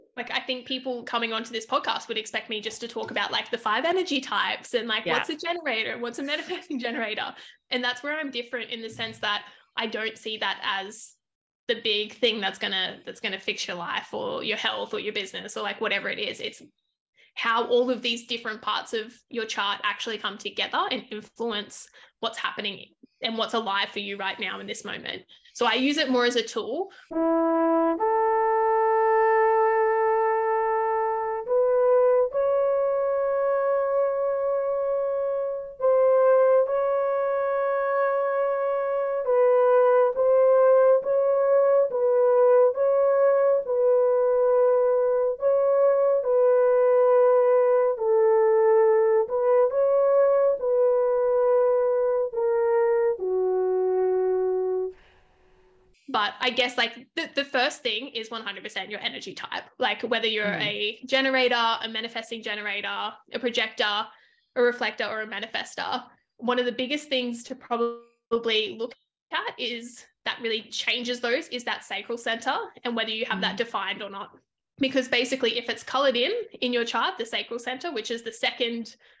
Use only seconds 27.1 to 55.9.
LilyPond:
\new Staff \with { instrumentName = "horn" } { \time 4/4 \tempo 4 = 69 e'4 a'2.~ | a'4 b'4 cis''2~ | cis''2 c''4 cis''4~ | cis''2 b'4 c''4 |
cis''4 b'4 cis''4 b'4~ | b'4 cis''4 b'2 | a'4. b'8 cis''4 b'4~ | b'4 ais'4 fis'2 | }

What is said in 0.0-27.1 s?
like I think people coming onto this podcast would expect me just to talk about like the five energy types and like yeah. what's a generator, what's a manifesting generator. And that's where I'm different in the sense that I don't see that as the big thing that's gonna that's gonna fix your life or your health or your business or like whatever it is. It's how all of these different parts of your chart actually come together and influence what's happening and what's alive for you right now in this moment. So I use it more as a tool